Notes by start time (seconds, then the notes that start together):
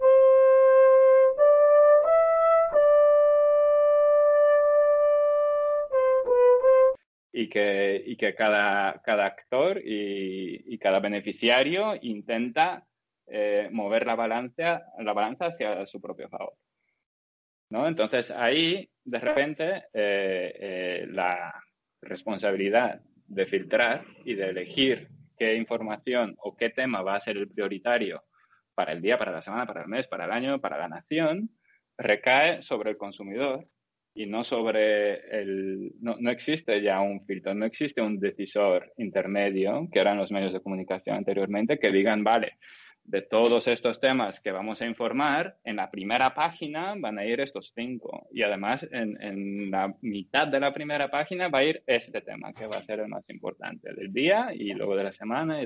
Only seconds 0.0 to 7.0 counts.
0.00 C5
1.37 D5
2.04 E5
2.73 D5
5.91 C5
6.26 B4
6.60 C5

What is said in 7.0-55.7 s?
y que, y que cada, cada actor y, y, cada beneficiario intenta eh, mover la balanza, la balanza hacia su propio favor. ¿no? Entonces ahí, de repente, eh, eh, la responsabilidad de filtrar y de elegir qué información o qué tema va a ser el prioritario para el día, para la semana, para el mes, para el año, para la nación, recae sobre el consumidor y no sobre el... No, no, existe ya un filtro, no existe un decisor intermedio, que eran los medios de comunicación anteriormente, que digan, vale, de todos estos temas que vamos a informar, en la primera página van a ir estos cinco. Y además, en, en la mitad de la primera página va a ir este tema, que va a ser el más importante del día y luego de la semana y